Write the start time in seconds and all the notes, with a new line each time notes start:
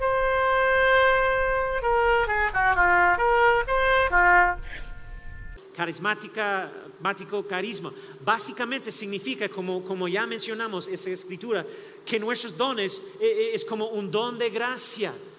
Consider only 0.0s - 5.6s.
0.00 C5
1.82 A#4
2.27 G#4
2.54 F#4
2.75 F4
3.17 A#4
3.67 C5
4.10 F4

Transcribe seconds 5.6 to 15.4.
Carismática, mático, carisma. Básicamente significa, como, como ya mencionamos esa escritura, que nuestros dones eh, eh, es como un don de gracia